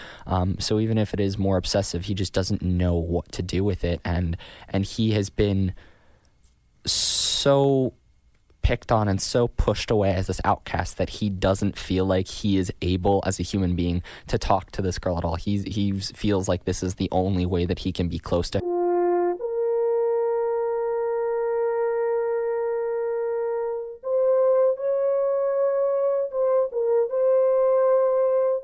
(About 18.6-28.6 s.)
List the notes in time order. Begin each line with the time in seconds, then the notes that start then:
18.60 F4
19.39 A#4
24.03 C5
24.76 C#5
26.31 C5
26.72 A#4
27.09 C5